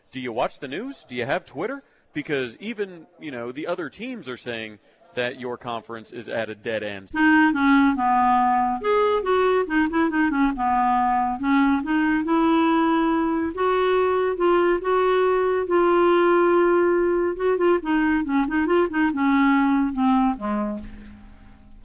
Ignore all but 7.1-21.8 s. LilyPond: \new Staff \with { instrumentName = "clarinet" } { \time 4/4 \tempo 4 = 140 dis'4 cis'4 b2 | gis'4 fis'4 dis'8 e'8 dis'8 cis'8 | b2 cis'4 dis'4 | e'2. fis'4~ |
fis'4 f'4 fis'2 | f'1 | fis'8 f'8 dis'4 cis'8 dis'8 f'8 dis'8 | cis'2 c'4 gis4 | }